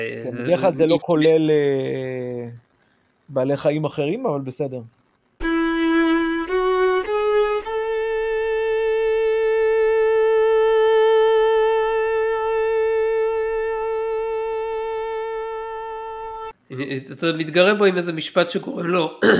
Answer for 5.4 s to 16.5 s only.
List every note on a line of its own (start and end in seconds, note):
5.42 6.48 E4
6.48 7.03 F#4
7.06 7.61 G#4
7.64 16.51 A4